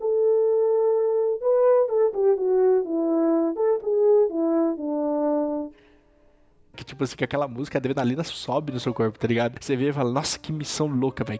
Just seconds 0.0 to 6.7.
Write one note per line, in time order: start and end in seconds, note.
0.00 1.41 A4
1.41 1.88 B4
1.88 2.12 A4
2.13 2.36 G4
2.36 2.84 F#4
2.84 3.56 E4
3.56 3.80 A4
3.82 4.29 G#4
4.29 4.77 E4
4.77 5.73 D4